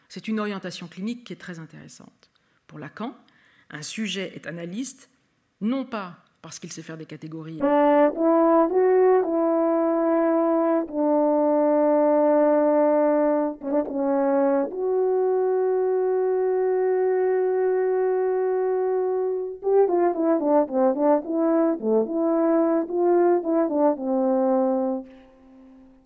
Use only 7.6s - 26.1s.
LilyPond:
\new Staff \with { instrumentName = "horn" } { \time 4/4 \tempo 4 = 110 d'4 e'4 fis'4 e'4~ | e'2 d'2~ | d'2. cis'16 d'16 cis'8~ | cis'4 fis'2.~ |
fis'1~ | fis'2 g'8 f'8 e'8 d'8 | c'8 d'8 e'4 a8 e'4. | f'4 e'8 d'8 c'2 | }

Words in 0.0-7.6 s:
c'est une orientation clinique qui est très intéressante. Pour Lacan, un sujet est analyste non pas parce qu'il sait faire des catégories